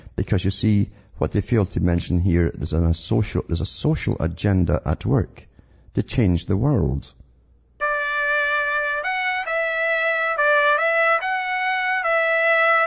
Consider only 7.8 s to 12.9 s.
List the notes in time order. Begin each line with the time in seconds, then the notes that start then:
7.80 D5
9.03 F#5
9.46 E5
10.37 D5
10.78 E5
11.21 F#5
12.03 E5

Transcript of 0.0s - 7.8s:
because you see what they fail to mention here, there's a social, there's a social agenda at work to change the world.